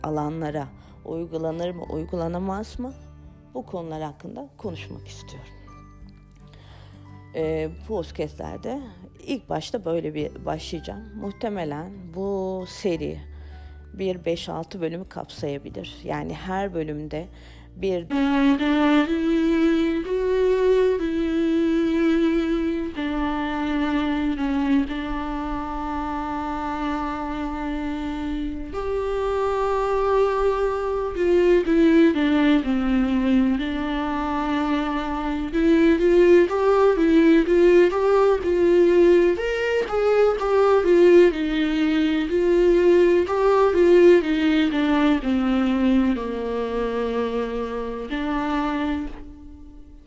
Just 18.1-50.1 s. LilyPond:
\new Staff \with { instrumentName = "viola" } { \time 4/4 \tempo 4 = 62 cis'8 d'8 e'4 fis'4 e'4~ | e'4 d'4. cis'8 d'4~ | d'2. g'4~ | g'4. f'8 e'8 d'8 c'4 |
d'2 e'8 f'8 g'8 e'8 | f'8 g'8 f'4 ais'8 gis'8 g'8 f'8 | dis'4 f'4 g'8 f'8 dis'8 d'8 | c'4 ais2 d'4 | }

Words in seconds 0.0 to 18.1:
alanlara uygulanır mı, uygulanamaz mı? Bu konular hakkında konuşmak istiyorum. E, bu podcastlerde ilk başta böyle bir başlayacağım. Muhtemelen bu seri bir 5-6 bölümü kapsayabilir. Yani her bölümde bir